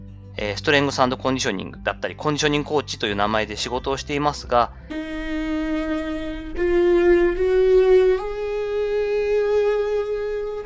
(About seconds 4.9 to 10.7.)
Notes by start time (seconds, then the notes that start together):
4.90 D#4
6.56 F4
7.36 F#4
8.18 G#4